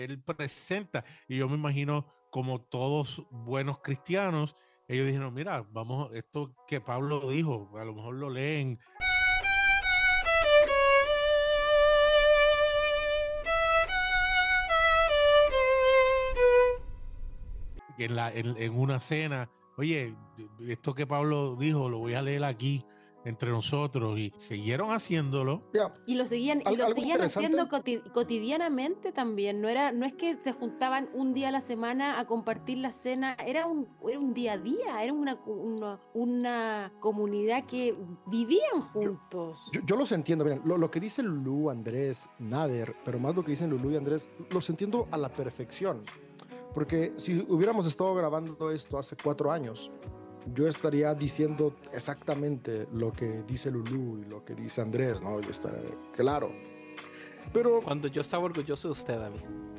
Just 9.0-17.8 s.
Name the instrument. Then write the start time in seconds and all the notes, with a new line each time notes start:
violin
9.00 F#5
9.43 G5
9.82 F#5
10.25 E5
10.43 D5
10.67 C#5
11.05 D5
13.45 E5
13.88 F#5
14.68 E5
15.08 D5
15.50 C5
16.35 B4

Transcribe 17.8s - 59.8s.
en, la, en una cena, oye, esto que Pablo dijo, lo voy a leer aquí entre nosotros, y siguieron haciéndolo. Ya, Y lo seguían, y lo seguían haciendo coti- cotidianamente también. No era, no es que se juntaban un día a la semana a compartir la cena, era un, era un día a día, era una, una, una comunidad que vivían juntos. Yo, yo los entiendo, miren, lo, lo que dicen Lulú, Andrés, Nader, pero más lo que dicen Lulú y Andrés, los entiendo a la perfección. Porque si hubiéramos estado grabando esto hace cuatro años, yo estaría diciendo exactamente lo que dice Lulú y lo que dice Andrés, ¿no? Yo estaría de, claro. Pero Cuando yo estaba orgulloso de usted, David.